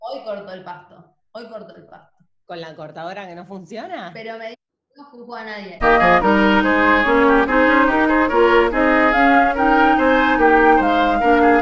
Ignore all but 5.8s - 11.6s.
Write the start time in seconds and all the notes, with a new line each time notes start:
5.80 D#3 A#3 G4 D#5
5.99 F3 G#4
6.20 G3 D#4 A#4
6.63 G#3 G#4 C5
7.02 A#3 C#4 C#5
7.27 G4
7.46 C4 D#4 G#4 C5
7.67 C#4
7.86 D#4 G4 A#4
8.07 G#4 C5
8.28 A#3 F4 A#4 C#5
8.70 C4 D#4 G#4 D#5
9.12 C#4 F5
9.54 D#4 A#4 G5
9.97 C4 C5 G#5
10.37 A#3 G4 G5
10.76 G#3 C5 F5
11.20 A#3 D4 A#4
11.42 G#4